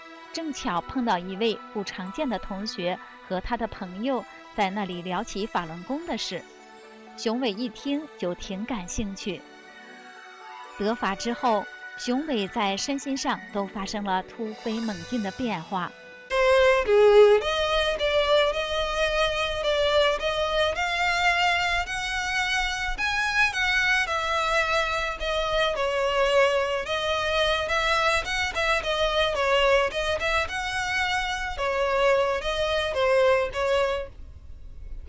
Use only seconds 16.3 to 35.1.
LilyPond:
\new Staff \with { instrumentName = "violin" } { \time 4/4 \tempo 4 = 108 c''4 gis'4 dis''4 d''4 | dis''2 d''4 dis''4 | f''2 fis''2 | gis''4 fis''4 e''2 |
dis''4 cis''2 dis''4~ | dis''8 e''4 fis''8 e''8 dis''4 cis''8~ | cis''8 dis''8 e''8 fis''2 cis''8~ | cis''4 dis''4 c''4 cis''4 | }